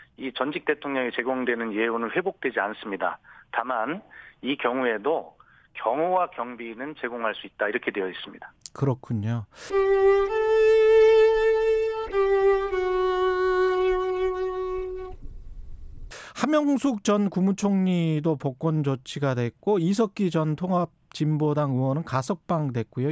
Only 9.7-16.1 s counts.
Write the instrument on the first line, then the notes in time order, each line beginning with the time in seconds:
violin
9.70 G4
10.27 A4
12.11 G4
12.71 F#4